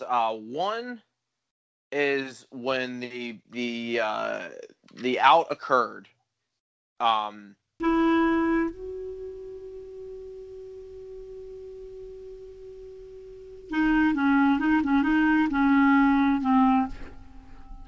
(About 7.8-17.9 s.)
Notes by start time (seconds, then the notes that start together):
7.80 E4
8.70 F#4
13.70 D#4
14.14 C#4
14.59 D#4
14.83 C#4
15.02 D#4
15.50 C#4
16.41 C4